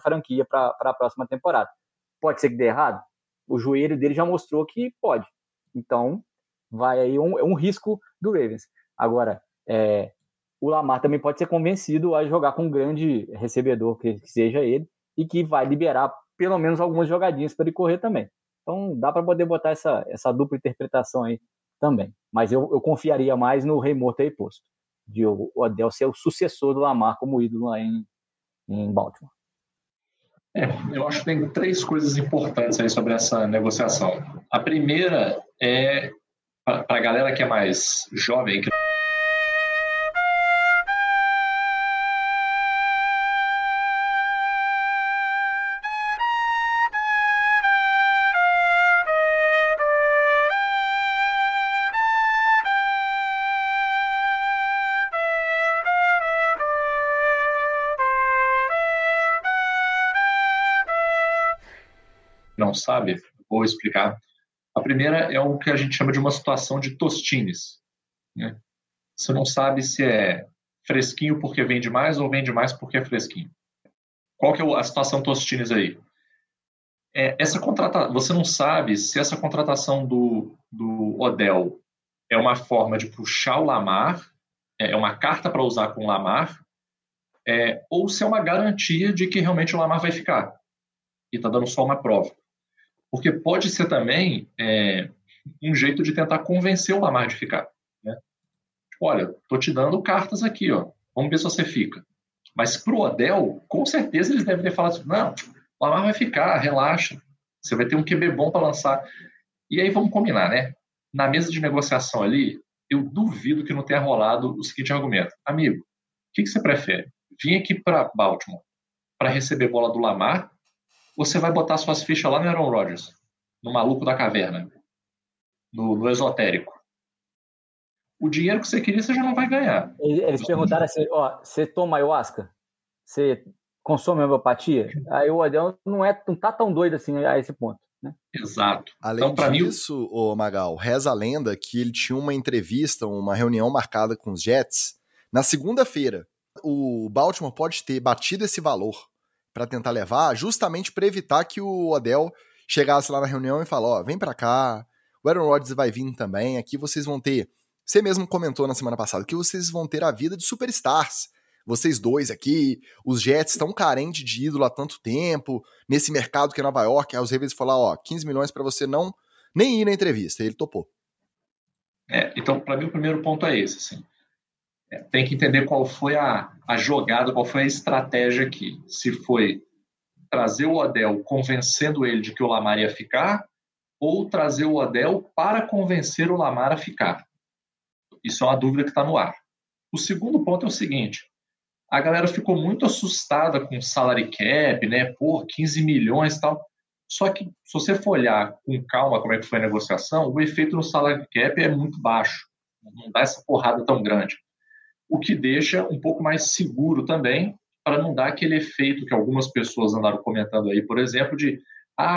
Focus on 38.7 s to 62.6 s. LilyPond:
\new Staff \with { instrumentName = "trumpet" } { \time 4/4 \tempo 4 = 84 dis''2 f''4 g''4~ | g''1~ | g''2 gis''8 ais''4 gis''8~ | gis''8 g''4 f''4 dis''4 d''8~ |
d''8 g''2 a''4 g''8~ | g''2. e''4 | f''8 e''8 d''2 c''4 | e''4 fis''4 g''4 e''4 | }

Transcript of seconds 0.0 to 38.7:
franquia para a próxima temporada. Pode ser que dê errado? O joelho dele já mostrou que pode. Então, vai aí um, é um risco do Ravens. Agora, é, o Lamar também pode ser convencido a jogar com um grande recebedor, que, seja ele, e que vai liberar pelo menos algumas jogadinhas para ele correr também. Então dá para poder botar essa, essa dupla interpretação aí também. Mas eu, eu confiaria mais no Rei Morto aí posto, de o Odell ser o sucessor do Lamar como ídolo lá em, em Baltimore. É, eu acho que tem três coisas importantes aí sobre essa negociação. A primeira é, para a galera que é mais jovem, que